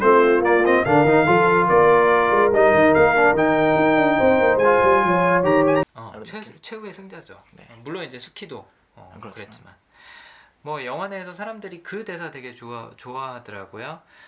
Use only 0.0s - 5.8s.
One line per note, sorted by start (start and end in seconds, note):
0.00 0.40 A3
0.00 0.43 C4
0.00 0.85 F4
0.00 0.42 C5
0.40 0.82 A#3
0.40 0.63 A#3
0.40 0.65 D5
0.64 0.85 C4
0.64 0.84 D#5
0.84 1.04 D3
0.84 1.06 D4
0.84 1.26 A#4
0.84 1.68 F5
1.04 1.25 D#3
1.04 1.26 D#4
1.26 1.69 F3
1.26 2.51 F4
1.26 1.67 A4
1.67 2.31 A#3
1.67 4.17 A#4
1.67 2.51 D5
2.31 2.52 G#3
2.52 2.73 G3
2.52 3.16 D#4
2.52 2.94 D#5
2.73 2.94 D#3
2.94 3.33 A#3
2.94 3.35 F5
3.16 3.36 D4
3.33 3.74 D#3
3.33 4.61 D#4
3.33 4.58 G5
3.76 3.96 D#4
3.96 4.17 D4
4.17 4.39 C4
4.17 5.01 C5
4.39 4.56 A#3
4.56 4.77 G#3
4.56 5.41 G#5
4.64 5.43 F4
4.82 5.03 G3
5.03 5.43 F3
5.03 5.83 C#5
5.43 5.83 D#3
5.43 5.83 G4
5.43 5.65 A#5
5.66 5.75 G#5
5.75 5.83 A#5